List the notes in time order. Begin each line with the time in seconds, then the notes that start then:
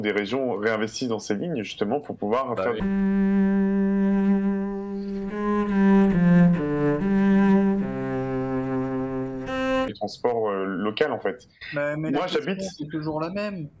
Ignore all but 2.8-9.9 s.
2.80 G3
5.30 G#3
5.69 G3
6.13 F3
6.58 D3
7.00 G3
7.81 C3
9.47 C4